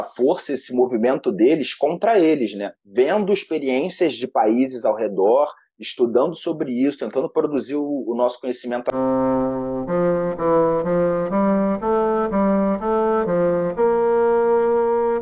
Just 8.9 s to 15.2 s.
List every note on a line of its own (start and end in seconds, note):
8.90 9.87 C3
9.87 10.35 F3
10.37 10.83 E3
10.83 11.29 F3
11.29 11.78 G3
11.80 12.29 A3
12.30 12.78 G3
12.79 13.25 A3
13.25 13.74 F3
13.76 15.21 A#3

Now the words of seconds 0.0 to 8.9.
força, esse movimento deles contra eles, né? Vendo experiências de países ao redor, estudando sobre isso, tentando produzir o, o nosso conhecimento